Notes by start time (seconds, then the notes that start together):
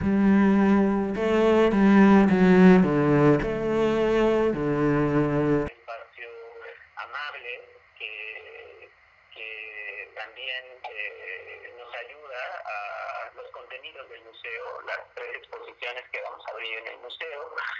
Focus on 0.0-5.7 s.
0.02 G3
1.15 A3
1.72 G3
2.30 F#3
2.83 D3
3.42 A3
4.53 D3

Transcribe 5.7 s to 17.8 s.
espacio amable que, que también eh, nos ayuda a los contenidos del museo, las tres exposiciones que vamos a abrir en el museo,